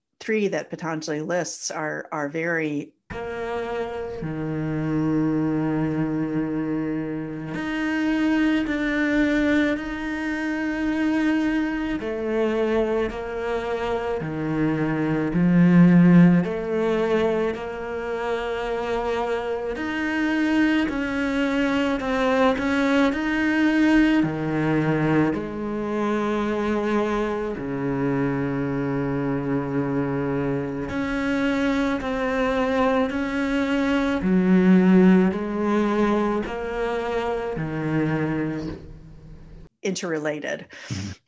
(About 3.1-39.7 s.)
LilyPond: \new Staff \with { instrumentName = "cello" } { \time 4/4 \tempo 4 = 54 ais4 dis2. | dis'4 d'4 dis'2 | a4 ais4 dis4 f4 | a4 ais2 dis'4 |
cis'4 c'8 cis'8 dis'4 dis4 | gis2 cis2~ | cis4 cis'4 c'4 cis'4 | fis4 gis4 ais4 dis4 | }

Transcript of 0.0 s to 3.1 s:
three that Patanjali lists, are, are very